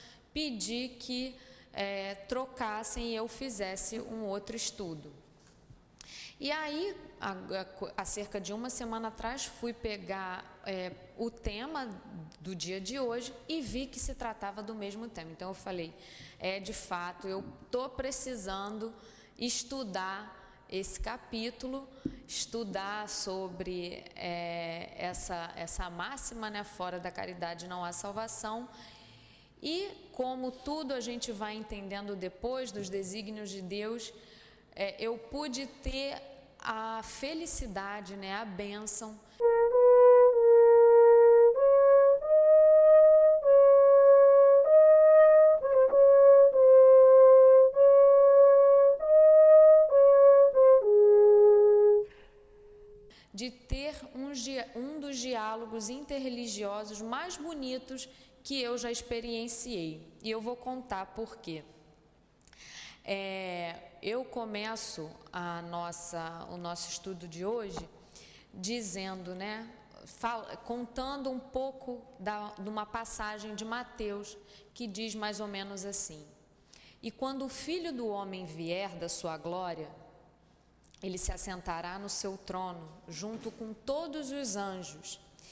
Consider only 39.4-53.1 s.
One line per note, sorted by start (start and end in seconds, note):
39.40 39.71 A#4
39.71 40.33 B4
40.33 41.55 A#4
41.55 42.16 C#5
42.21 43.42 D#5
43.42 44.64 C#5
44.64 45.57 D#5
45.61 45.73 C#5
45.73 45.89 C5
45.89 46.51 C#5
46.52 47.73 C5
47.73 48.97 C#5
48.99 49.89 D#5
49.89 50.51 C#5
50.53 50.81 C5
50.81 52.05 G#4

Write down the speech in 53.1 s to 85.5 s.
de ter um, um dos diálogos interreligiosos mais bonitos que eu já experienciei. E eu vou contar por quê. É, eu começo a nossa, o nosso estudo de hoje dizendo, né, contando um pouco da, de uma passagem de Mateus que diz mais ou menos assim: E quando o Filho do Homem vier da sua glória, ele se assentará no seu trono, junto com todos os anjos,